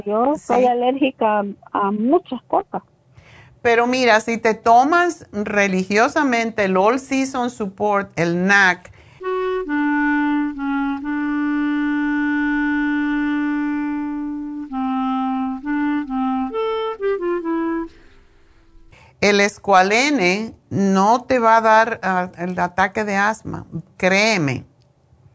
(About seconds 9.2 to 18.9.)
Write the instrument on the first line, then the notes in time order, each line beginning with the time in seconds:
clarinet
9.20 F#4
9.65 D4
10.54 C#4
11.01 D4
14.68 C4
15.61 D4
16.05 C4
16.50 A4
16.99 G4
17.18 F4
17.40 E4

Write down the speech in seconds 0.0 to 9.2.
Yo soy alérgica a muchas cosas. Pero mira, si te tomas religiosamente el All Season Support, el NAC,